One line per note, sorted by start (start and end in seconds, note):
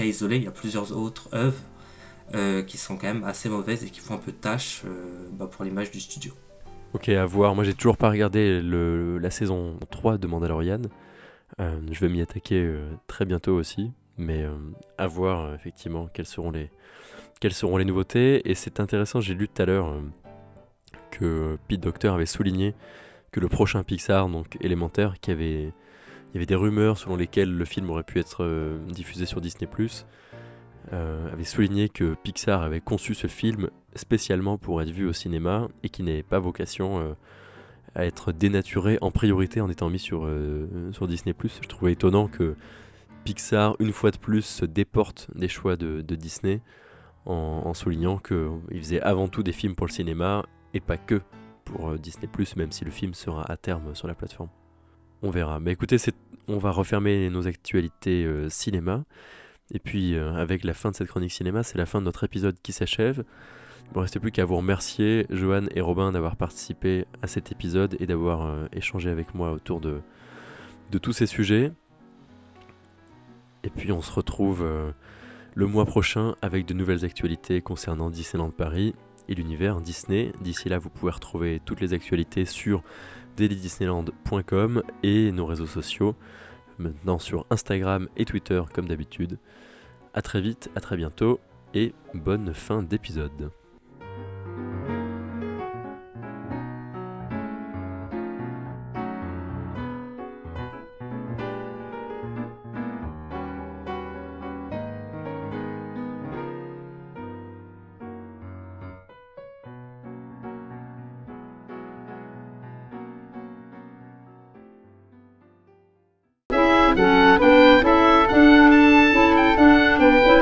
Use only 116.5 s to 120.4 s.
116.50 116.94 C#4
116.50 116.97 E4
116.50 116.93 G#4
116.50 116.94 E5
116.95 117.39 F#3
116.95 117.38 C#4
116.95 117.37 A4
116.95 117.39 F#5
117.37 117.81 B3
117.37 117.80 D4
117.37 117.81 B4
117.37 117.84 G5
117.80 118.24 C#4
117.80 118.24 E4
117.80 120.00 A4
117.80 118.28 E5
118.28 119.11 D4
118.28 119.12 D4
118.28 118.70 F#5
118.70 119.35 A5
119.11 119.56 C#4
119.11 119.55 E4
119.36 119.56 G5
119.55 120.21 D4
119.55 119.99 D4
119.55 119.99 F#5
119.99 120.20 B3
119.99 120.42 B4
119.99 120.42 G5
120.24 120.42 C#4
120.24 120.42 E4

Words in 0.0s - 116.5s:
isolé, il y a plusieurs autres œuvres qui sont quand même assez mauvaises et qui font un peu tâche bah, pour l'image du studio. Ok, à voir. Moi, j'ai toujours pas regardé le, la saison 3 de Mandalorian. je vais m'y attaquer très bientôt aussi mais euh, à voir euh, effectivement quelles seront les, quelles seront les nouveautés. Et c'est intéressant, j'ai lu tout à l'heure euh, que Pete Docter avait souligné que le prochain Pixar, donc élémentaire, qui avait, il y avait des rumeurs selon lesquelles le film aurait pu être diffusé sur Disney⁇ avait souligné que Pixar avait conçu ce film spécialement pour être vu au cinéma et qui n'avait pas vocation à être dénaturé en priorité en étant mis sur, sur Disney⁇ Je trouvais étonnant que Pixar, une fois de plus, se déporte des choix de, Disney en, soulignant qu'il faisait avant tout des films pour le cinéma et pas que pour euh, Disney, même si le film sera à terme sur la plateforme. On verra. Mais écoutez, on va refermer nos actualités euh, cinéma. Et puis, euh, avec la fin de cette chronique cinéma, c'est la fin de notre épisode qui s'achève. Il ne me restait plus qu'à vous remercier, Johan et Robin, d'avoir participé à cet épisode et d'avoir échangé avec moi autour de tous ces sujets. Et puis on se retrouve euh, le mois prochain avec de nouvelles actualités concernant Disneyland Paris et l'univers Disney. D'ici là, vous pouvez retrouver toutes les actualités sur dailydisneyland.com et nos réseaux sociaux, maintenant sur Instagram et Twitter comme d'habitude. A très vite, à très bientôt et bonne fin d'épisode.